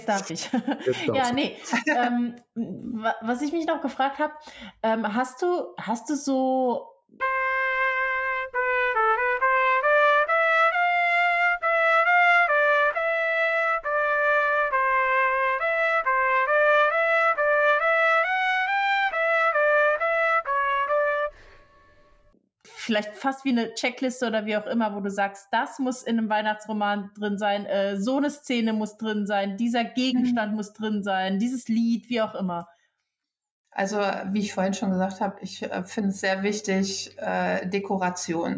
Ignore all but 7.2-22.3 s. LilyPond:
\new Staff \with { instrumentName = "trumpet" } { \time 4/4 \tempo 4 = 136 c''2. b'4 | a'8 b'8 c''4 d''4 e''4 | f''2 e''4 f''4 | d''4 e''2 d''4~ |
d''4 c''2 e''4 | c''4 d''4 e''4 d''4 | e''4 fis''4 g''4 e''4 | d''4 e''4 cis''4 d''4 | }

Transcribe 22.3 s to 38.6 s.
vielleicht fast wie eine Checkliste oder wie auch immer, wo du sagst, das muss in einem Weihnachtsroman drin sein, äh, so eine Szene muss drin sein, dieser Gegenstand mhm. muss drin sein, dieses Lied, wie auch immer. Also wie ich vorhin schon gesagt habe, ich äh, finde es sehr wichtig, äh, Dekoration